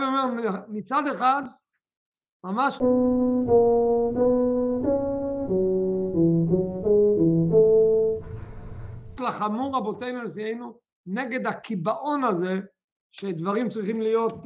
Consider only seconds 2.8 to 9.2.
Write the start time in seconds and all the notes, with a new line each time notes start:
2.80 B3
3.47 A#3
4.15 B3
4.84 C#4
5.48 F#3
6.13 E3
6.50 F#3
6.83 G#3
7.16 E3
7.51 A3